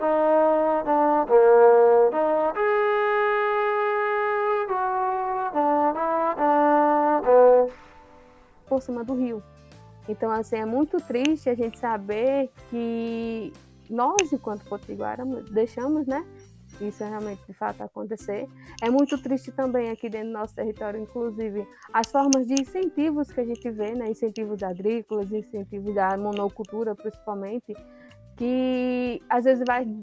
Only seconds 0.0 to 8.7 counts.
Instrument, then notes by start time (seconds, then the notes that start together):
trombone
0.00 D#4
0.85 D4
1.28 A#3
2.12 D#4
2.55 G#4
4.68 F#4
5.53 D4
5.94 E4
6.38 D4
7.25 B3